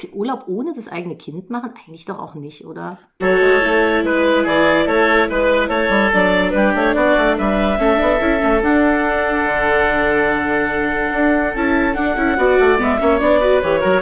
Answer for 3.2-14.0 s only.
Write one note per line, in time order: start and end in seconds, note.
3.20 3.40 F#3
3.20 3.61 F#4
3.20 4.04 A4
3.20 4.05 C#5
3.40 3.61 G#3
3.61 4.03 A3
3.61 6.11 E4
4.03 4.45 G#3
4.03 4.43 B4
4.03 4.46 B4
4.43 4.87 E3
4.43 4.85 G#4
4.43 4.88 D5
4.86 5.28 A3
4.86 5.27 A4
4.86 5.29 C#5
5.29 5.68 G#3
5.29 5.68 B4
5.29 5.69 B4
5.68 5.89 A3
5.68 6.51 A4
5.68 6.11 C#5
5.89 6.10 G3
6.13 6.53 F#3
6.13 7.77 D4
6.13 6.50 D5
6.50 6.74 G3
6.50 6.95 G4
6.50 6.71 B4
6.75 6.95 A3
6.75 6.94 C#5
6.94 7.16 B3
6.94 7.36 F#4
6.94 7.36 D5
7.17 7.38 A3
7.37 7.78 G3
7.37 7.78 B4
7.37 8.62 E5
7.77 7.99 A3
7.77 7.96 C#4
7.77 12.38 A4
7.96 8.20 B3
7.96 8.17 D4
8.20 8.41 C#4
8.20 8.40 E4
8.40 8.62 A3
8.40 8.61 C#4
8.62 9.44 D4
8.62 11.56 D4
8.62 11.55 F#5
9.44 11.11 D3
11.12 11.53 D4
11.54 11.96 C#4
11.54 11.94 E4
11.54 11.94 A5
11.94 12.15 D4
11.94 12.16 D4
11.94 12.77 F#5
12.16 12.37 C#4
12.16 12.37 E4
12.37 12.58 B3
12.37 12.78 F#4
12.37 13.00 D5
12.59 12.79 A3
12.78 13.00 G#3
12.78 12.98 B3
12.78 13.19 E5
13.00 13.21 A#3
13.00 13.20 C#4
13.00 13.40 C#5
13.19 13.62 B3
13.19 13.41 D4
13.19 13.61 D5
13.40 13.62 F#4
13.40 13.80 B4
13.61 13.83 E3
13.61 13.81 G4
13.61 14.01 C#5
13.80 14.01 F#3
13.80 14.01 F#4
13.80 14.01 A#4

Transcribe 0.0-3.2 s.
Urlaub ohne das eigene Kind machen? Eigentlich doch auch nicht, oder?